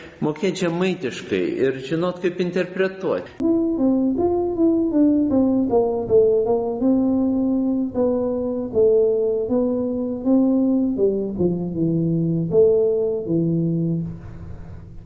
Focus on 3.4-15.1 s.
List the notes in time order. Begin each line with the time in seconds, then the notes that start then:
3.40 E4
3.77 C4
4.17 F4
4.55 E4
4.91 D4
5.30 C4
5.69 A#3
6.08 A3
6.45 A#3
6.80 C4
7.94 B3
8.73 A3
9.49 B3
10.24 C4
10.96 G3
11.38 F3
11.73 E3
12.50 A3
13.26 E3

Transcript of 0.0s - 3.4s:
mokėti žemaitiškai ir žinot, kaip interpretuoti.